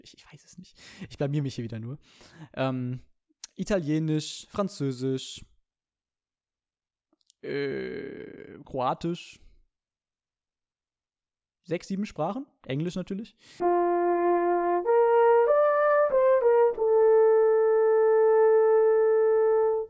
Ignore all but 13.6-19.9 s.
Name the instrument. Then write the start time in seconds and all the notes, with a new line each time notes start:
horn
13.60 F4
14.84 A#4
15.47 D5
16.10 C5
16.41 A#4
16.77 A4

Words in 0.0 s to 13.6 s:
Ich, ich weiß es nicht. Ich blamier mich hier wieder nur. Ähm, Italienisch, Französisch, äh, Kroatisch, sechs, sieben Sprachen, Englisch natürlich.